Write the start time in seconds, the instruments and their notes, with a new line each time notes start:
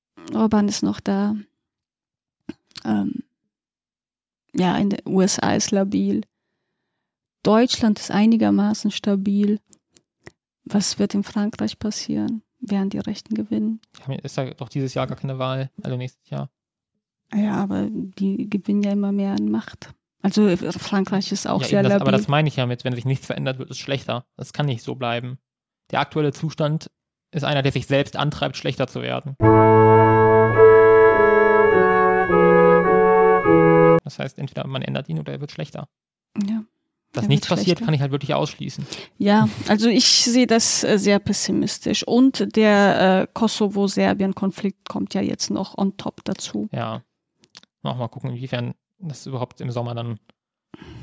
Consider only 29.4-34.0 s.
29.40 tuba A2, trombone A3, horn E4, trumpet C#5
30.54 tuba A3, trombone E4, horn A4
31.14 tuba G#3
31.70 tuba F#3, trombone F#4
32.27 tuba F3, trombone G#4, horn B4
32.83 tuba F#3, trombone F#4, horn A4
33.43 tuba E3, trombone G#4, horn B4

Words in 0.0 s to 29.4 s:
Orban ist noch da. Ähm, ja, in den USA ist labil. Deutschland ist einigermaßen stabil. Was wird in Frankreich passieren? Werden die Rechten gewinnen? Ist ja doch dieses Jahr gar keine Wahl, also nächstes Jahr. Ja, aber die gewinnen ja immer mehr an Macht. Also äh, Frankreich ist auch ja, sehr das, labil. aber das meine ich ja mit, wenn sich nichts verändert, wird es schlechter. Das kann nicht so bleiben. Der aktuelle Zustand ist einer, der sich selbst antreibt, schlechter zu werden.